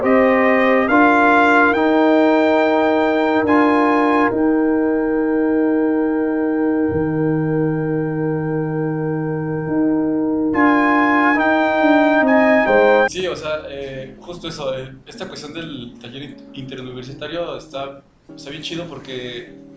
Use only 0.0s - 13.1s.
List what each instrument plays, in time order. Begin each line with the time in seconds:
0.00 tuba C4, trombone G4, horn C5, trumpet D#5
0.88 tuba D4, trombone F4, horn A#4, trumpet F5
1.71 tuba D#4, trombone D#4, trumpet G5
3.43 tuba D4, trombone F4, trumpet G#5
4.30 tuba D#4, trombone D#4, trumpet G5
6.91 tuba D#3
9.66 tuba D#4
10.53 tuba D4, trombone F4, trumpet G#5
11.35 trombone D#4, tuba D#4, trumpet G5
11.80 tuba D4
12.21 tuba C4, horn D#5, trumpet G#5
12.66 tuba G#3, horn C5, trumpet G5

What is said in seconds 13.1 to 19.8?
Sí, o sea, eh, justo eso, eh, esta cuestión del taller in- interuniversitario está, está bien chido porque